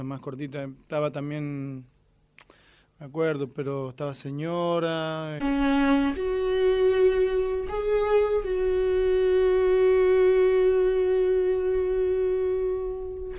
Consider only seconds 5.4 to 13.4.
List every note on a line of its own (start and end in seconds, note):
5.40 6.15 C#4
6.16 7.68 F#4
7.68 8.44 G#4
8.44 13.38 F#4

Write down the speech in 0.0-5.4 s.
más cortita. Estaba también, me acuerdo, pero estaba Señora,